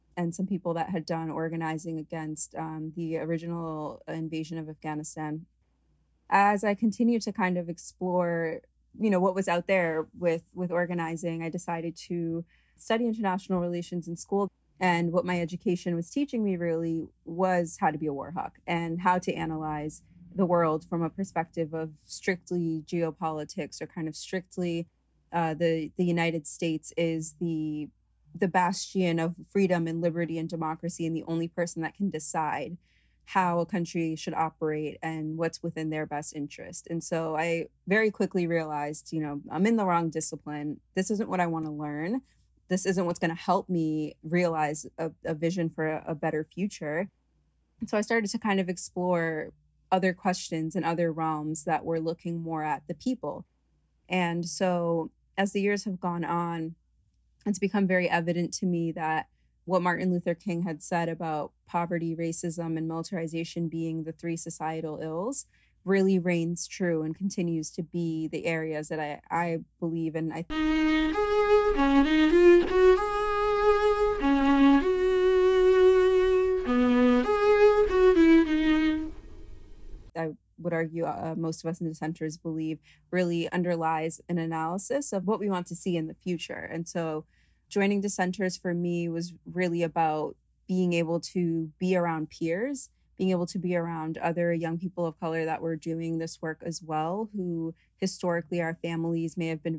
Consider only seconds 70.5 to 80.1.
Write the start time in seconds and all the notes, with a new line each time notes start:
70.50 D#4
71.13 G#4
71.74 C#4
72.04 D#4
72.31 F4
72.70 F#4
72.96 G#4
74.20 C#4
74.81 F#4
76.65 B3
77.24 G#4
77.89 F#4
78.15 E4
78.45 D#4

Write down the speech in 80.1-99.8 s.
I would argue uh, most of us in dissenters believe really underlies an analysis of what we want to see in the future. And so joining dissenters for me was really about being able to be around peers, being able to be around other young people of color that were doing this work as well, who historically our families may have been